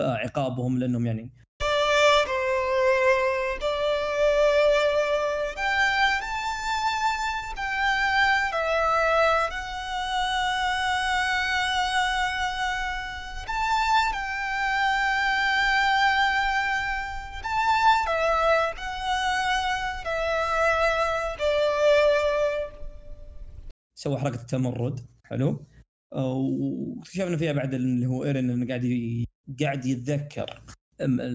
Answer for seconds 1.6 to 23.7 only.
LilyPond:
\new Staff \with { instrumentName = "violin" } { \time 4/4 \tempo 4 = 91 d''4 c''2 d''4~ | d''2 g''4 a''4~ | a''4 g''4. e''4. | fis''1~ |
fis''2 a''4 g''4~ | g''1 | a''4 e''4 fis''2 | e''2 d''2 | }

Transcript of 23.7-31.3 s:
سووا حركة التمرد حلو. آه، واكتشفنا فيها بعد اللي هو ايرن إنه قاعد قاعد يتذكر الم-